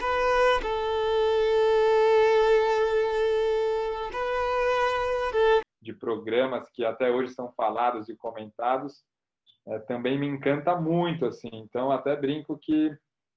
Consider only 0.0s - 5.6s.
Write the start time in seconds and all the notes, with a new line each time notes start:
0.00 B4
0.62 A4
4.12 B4
5.32 A4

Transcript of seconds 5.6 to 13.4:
de programas que até hoje são falados e comentados, é, também me encanta muito, assim. Então, até brinco que